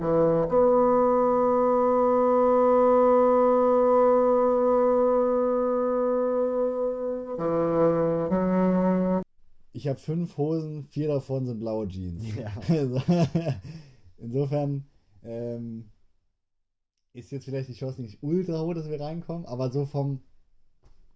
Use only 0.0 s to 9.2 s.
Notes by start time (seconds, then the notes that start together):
0.00 E3
0.48 B3
7.37 E3
8.29 F#3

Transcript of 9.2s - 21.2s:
ich habe fünf Hosen, vier davon sind blaue Jeans. Ja. Also, Insofern ähm, ist jetzt vielleicht die Chance nicht ultra hoch, dass wir reinkommen, aber so vom,